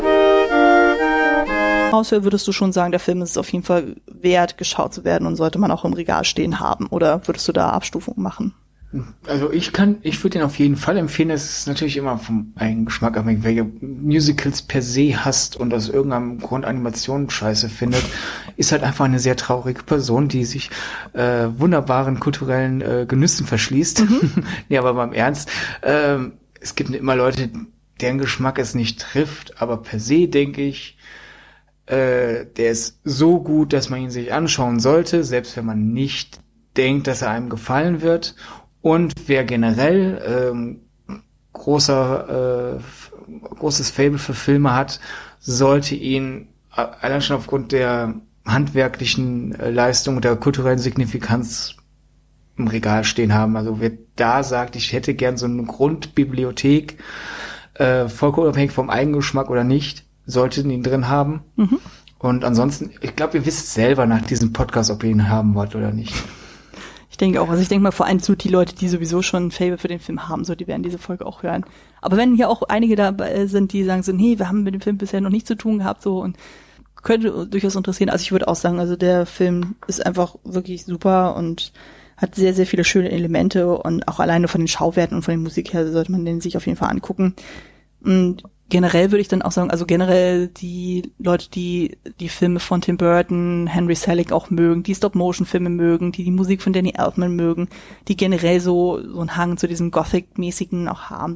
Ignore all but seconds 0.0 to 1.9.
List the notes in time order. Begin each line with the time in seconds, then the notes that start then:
0.00 D#4 G4 A#4 D#5
0.48 D4 F4 F5
0.96 D#4 G5
1.22 D4
1.46 G#3 D#4 C5 G#5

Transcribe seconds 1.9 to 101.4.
raushöre, würdest du schon sagen, der Film ist auf jeden Fall wert, geschaut zu werden und sollte man auch im Regal stehen haben. Oder würdest du da Abstufungen machen? Also ich kann, ich würde den auf jeden Fall empfehlen. Es ist natürlich immer vom eigenen Geschmack abhängig, welche Musicals per se hast und aus irgendeinem Grund Animationen scheiße findet, ist halt einfach eine sehr traurige Person, die sich äh, wunderbaren kulturellen äh, Genüssen verschließt. Mhm. nee, aber beim Ernst, äh, es gibt immer Leute, deren Geschmack es nicht trifft, aber per se denke ich, äh, der ist so gut, dass man ihn sich anschauen sollte, selbst wenn man nicht denkt, dass er einem gefallen wird. Und wer generell ähm, großer, äh, großes Fable für Filme hat, sollte ihn äh, allein schon aufgrund der handwerklichen äh, Leistung und der kulturellen Signifikanz im Regal stehen haben. Also wer da sagt, ich hätte gern so eine Grundbibliothek, äh, vollkommen unabhängig vom Eigengeschmack oder nicht, sollte ihn drin haben. Mhm. Und ansonsten, ich glaube, ihr wisst selber nach diesem Podcast, ob ihr ihn haben wollt oder nicht denke auch, also ich denke mal vor allem so die Leute, die sowieso schon ein Favor für den Film haben, so die werden diese Folge auch hören. Aber wenn hier auch einige dabei sind, die sagen so, nee, wir haben mit dem Film bisher noch nichts zu tun gehabt, so und könnte durchaus interessieren. Also ich würde auch sagen, also der Film ist einfach wirklich super und hat sehr, sehr viele schöne Elemente und auch alleine von den Schauwerten und von der Musik her sollte man den sich auf jeden Fall angucken. Und generell würde ich dann auch sagen, also generell die Leute, die die Filme von Tim Burton, Henry Selick auch mögen, die Stop-Motion-Filme mögen, die die Musik von Danny Elfman mögen, die generell so so einen Hang zu diesem Gothic-mäßigen auch haben,